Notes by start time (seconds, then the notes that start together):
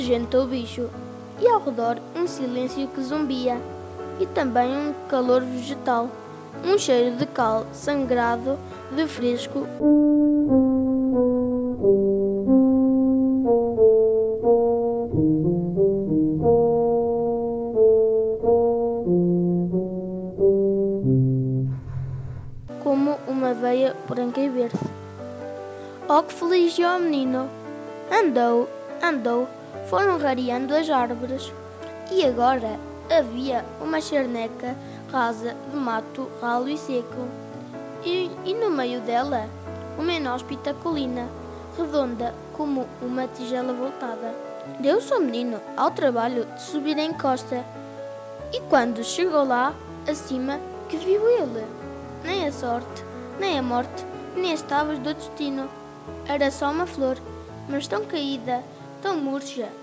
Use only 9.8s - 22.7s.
9.80 D4
10.48 C4
11.12 B3
11.81 G3
12.46 C4
13.44 A#3
13.75 A3
14.42 A#3
15.13 D#3
15.43 F3
15.75 G3
16.06 D#3
16.42 A#3
17.73 A3
18.42 A#3
19.05 F3
19.70 F#3
20.38 G3
21.02 C3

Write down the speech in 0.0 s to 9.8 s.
gente ou bicho, e ao redor um silêncio que zumbia, e também um calor vegetal, um cheiro de cal sangrado de fresco